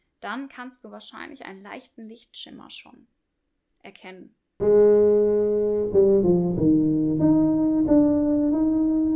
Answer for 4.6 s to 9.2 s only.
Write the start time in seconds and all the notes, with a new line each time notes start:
4.60 G#3
5.92 G3
6.23 F3
6.57 D#3
7.19 D#4
7.87 D4
8.52 D#4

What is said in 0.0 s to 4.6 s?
dann kannst du wahrscheinlich einen leichten Lichtschimmer schon erkennen.